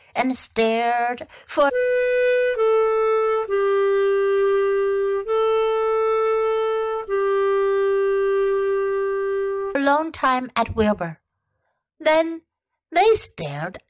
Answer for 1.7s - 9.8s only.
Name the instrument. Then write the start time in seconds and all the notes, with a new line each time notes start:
clarinet
1.70 B4
2.56 A4
3.47 G4
5.25 A4
7.07 G4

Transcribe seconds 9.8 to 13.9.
a long time at Wilbur. Then they stared